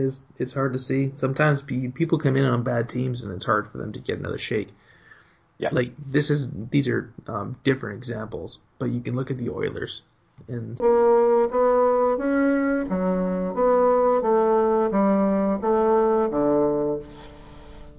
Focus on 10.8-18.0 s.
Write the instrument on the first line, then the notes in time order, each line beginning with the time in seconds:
bassoon
10.80 A#3
11.50 B3
12.17 C#4
12.89 F#3
13.54 B3
14.22 A3
14.91 G3
15.61 A3
16.30 D3